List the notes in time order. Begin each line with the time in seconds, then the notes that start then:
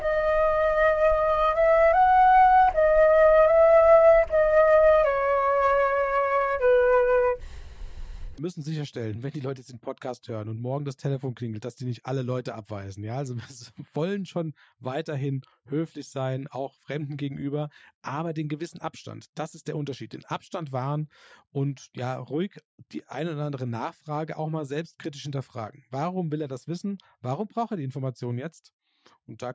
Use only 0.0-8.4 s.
0.00 D#5
1.54 E5
1.92 F#5
2.73 D#5
3.46 E5
4.29 D#5
5.04 C#5
6.59 B4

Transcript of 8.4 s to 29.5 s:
müssen sicherstellen, wenn die Leute jetzt den Podcast hören und morgen das Telefon klingelt, dass die nicht alle Leute abweisen. Ja, also wir wollen schon weiterhin höflich sein, auch Fremden gegenüber, aber den gewissen Abstand. Das ist der Unterschied. Den Abstand wahren und ja, ruhig die eine oder andere Nachfrage auch mal selbstkritisch hinterfragen. Warum will er das wissen? Warum braucht er die Information jetzt? Und da